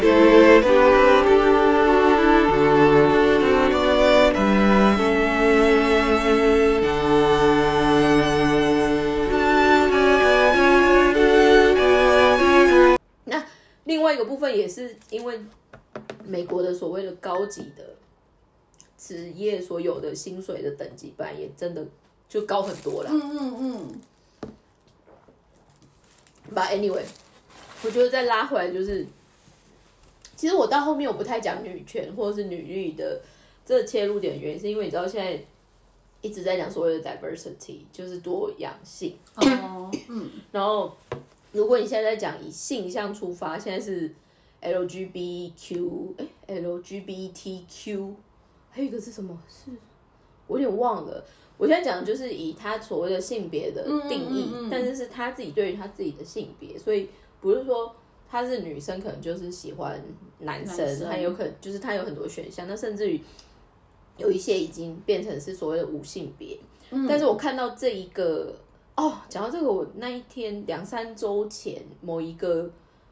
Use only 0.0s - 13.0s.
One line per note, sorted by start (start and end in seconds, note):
0.00 0.62 A3
0.00 0.63 E4
0.00 0.62 A4
0.00 0.61 C5
0.61 0.93 B3
0.61 4.96 D4
0.61 1.86 G4
0.61 1.23 B4
0.95 1.26 C4
1.25 2.48 D4
1.25 3.71 A4
1.86 2.17 F#4
2.17 2.48 E4
2.48 3.10 D3
2.48 4.34 F#4
3.11 3.41 D4
3.41 3.71 C4
3.71 4.33 B3
3.71 4.33 D5
4.33 4.98 G3
4.33 4.95 B4
4.33 6.81 E5
4.96 6.82 A3
4.96 6.81 C#4
4.96 9.91 A4
6.81 9.29 D3
6.81 9.26 D4
6.81 9.30 F#5
9.26 9.89 D4
9.26 10.50 F#4
9.26 9.91 A5
9.89 10.20 C#4
9.89 10.53 D5
9.89 11.14 G#5
10.23 10.54 B3
10.52 10.84 C#4
10.52 11.14 F4
10.52 11.13 C#5
10.84 11.76 D4
11.13 12.39 F#4
11.13 11.75 A4
11.13 11.75 F#5
11.75 12.40 B3
11.75 12.37 D5
11.75 12.96 G#5
12.37 12.68 C#4
12.37 12.96 F4
12.37 12.68 C#5
12.68 12.96 B3
12.68 12.96 B4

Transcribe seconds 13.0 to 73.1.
那另外一个部分也是因为美国的所谓的高级的职业所有的薪水的等级班也真的就高很多了。嗯嗯嗯，But anyway，我觉得再拉回来就是，其实我到后面我不太讲女权或者是女力的这个切入点的原因，是因为你知道现在 一直在讲所谓的 diversity，就是多样性。哦，嗯，然后，如果你现在在讲以性向出发，现在是 LGBTQ，哎，LGBTQ，还有一个是什么？是我有点忘了。我现在讲的就是以他所谓的性别的定义，嗯嗯嗯但是是他自己对于他自己的性别，所以不是说他是女生，可能就是喜欢男生，男生他有可能就是他有很多选项，那甚至于有一些已经变成是所谓的无性别。但是我看到这一个哦，讲到这个，我那一天两三周前某一个